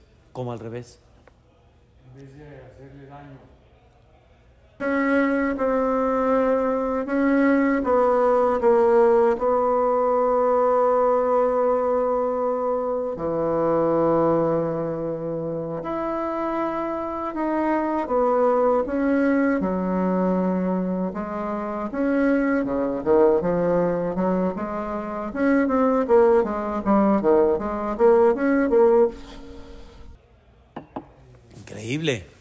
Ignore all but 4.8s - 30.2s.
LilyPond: \new Staff \with { instrumentName = "bassoon" } { \time 4/4 \tempo 4 = 79 cis'4 c'2 cis'4 | b4 ais4 b2~ | b2. e4~ | e2~ e8 e'4.~ |
e'8 dis'4 b4 cis'4 fis8~ | fis4. gis4 cis'4 cis8 | dis8 f4 fis8 gis4 cis'8 c'8 | ais8 gis8 g8 dis8 gis8 ais8 cis'8 ais8 | }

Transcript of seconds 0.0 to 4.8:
como al revés. En vez de hacerle daño,